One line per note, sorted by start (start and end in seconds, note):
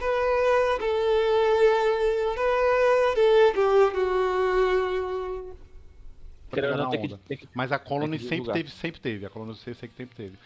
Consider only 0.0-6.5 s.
0.00 0.79 B4
0.80 2.36 A4
2.36 3.15 B4
3.15 3.54 A4
3.55 3.93 G4
3.93 5.51 F#4